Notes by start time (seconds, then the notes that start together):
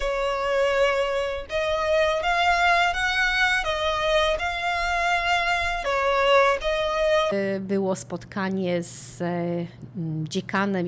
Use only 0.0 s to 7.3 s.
0.00 C#5
1.49 D#5
2.23 F5
2.93 F#5
3.64 D#5
4.39 F5
5.84 C#5
6.61 D#5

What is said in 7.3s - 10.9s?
było spotkanie z dziekanem